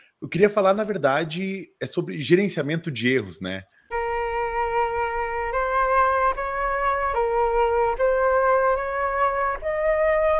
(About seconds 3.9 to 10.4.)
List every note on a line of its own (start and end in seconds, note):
3.90 5.52 A#4
5.52 6.33 C5
6.35 7.14 C#5
7.14 7.95 A#4
7.98 8.76 C5
8.76 9.57 C#5
9.62 10.39 D#5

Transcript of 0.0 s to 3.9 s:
Eu queria falar, na verdade, é sobre gerenciamento de erros, né?